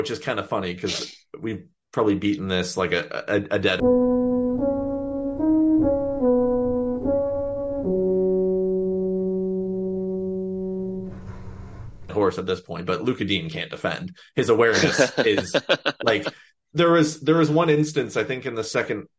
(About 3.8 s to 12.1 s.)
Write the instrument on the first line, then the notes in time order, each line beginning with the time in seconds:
tuba
3.80 B3
4.58 C#4
5.38 D#4
5.81 C#4
6.20 B3
7.04 C#4
7.83 F#3